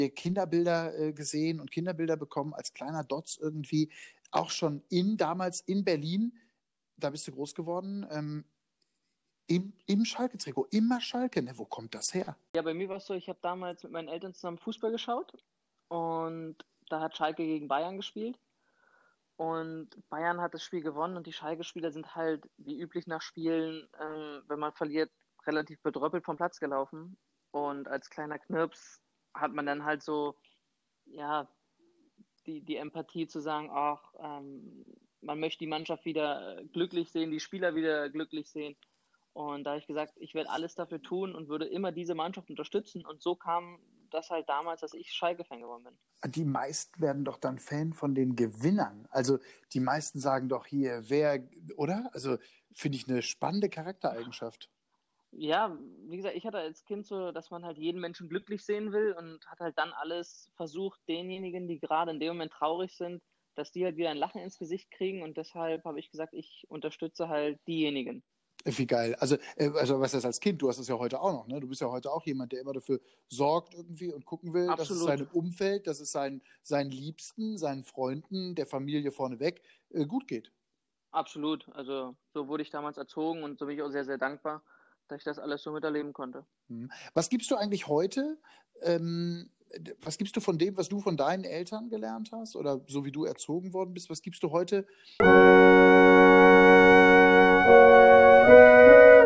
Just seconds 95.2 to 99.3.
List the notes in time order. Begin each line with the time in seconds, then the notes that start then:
95.20 F#3 C#4 A#4 F#5
97.64 A#3 F#4 C#5
98.43 B3 B4 D#5
98.86 C#4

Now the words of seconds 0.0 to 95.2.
dir Kinderbilder äh, gesehen und Kinderbilder bekommen als kleiner Dots irgendwie, auch schon in damals in Berlin, da bist du groß geworden, ähm, im, im Schalke-Trikot, immer Schalke. Ne, wo kommt das her? Ja, bei mir war es so, ich habe damals mit meinen Eltern zusammen Fußball geschaut und da hat Schalke gegen Bayern gespielt. Und Bayern hat das Spiel gewonnen und die Schalke-Spieler sind halt wie üblich nach Spielen, äh, wenn man verliert, relativ bedröppelt vom Platz gelaufen. Und als kleiner Knirps hat man dann halt so, ja, die, die Empathie zu sagen, ach, ähm, man möchte die Mannschaft wieder glücklich sehen, die Spieler wieder glücklich sehen. Und da habe ich gesagt, ich werde alles dafür tun und würde immer diese Mannschaft unterstützen. Und so kam das halt damals, dass ich Schalke-Fan geworden bin. Die meisten werden doch dann Fan von den Gewinnern. Also die meisten sagen doch hier, wer, oder? Also finde ich eine spannende Charaktereigenschaft. Ja, wie gesagt, ich hatte als Kind so, dass man halt jeden Menschen glücklich sehen will und hat halt dann alles versucht, denjenigen, die gerade in dem Moment traurig sind, dass die halt wieder ein Lachen ins Gesicht kriegen und deshalb habe ich gesagt, ich unterstütze halt diejenigen. Wie geil. Also, äh, also was das als Kind, du hast es ja heute auch noch, ne? Du bist ja heute auch jemand, der immer dafür sorgt irgendwie und gucken will, Absolut. dass es seinem Umfeld, dass es seinen, seinen Liebsten, seinen Freunden, der Familie vorneweg äh, gut geht. Absolut. Also so wurde ich damals erzogen und so bin ich auch sehr, sehr dankbar dass ich das alles so miterleben konnte. Mhm. Was gibst du eigentlich heute? Ähm, was gibst du von dem, was du von deinen Eltern gelernt hast oder so wie du erzogen worden bist? Was gibst du heute